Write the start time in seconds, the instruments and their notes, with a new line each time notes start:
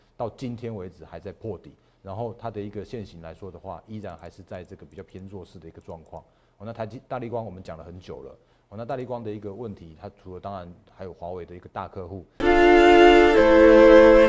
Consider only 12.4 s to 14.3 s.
12.40 cello D4, viola F4, violin A4 F5
13.32 cello A3, viola E4, violin C5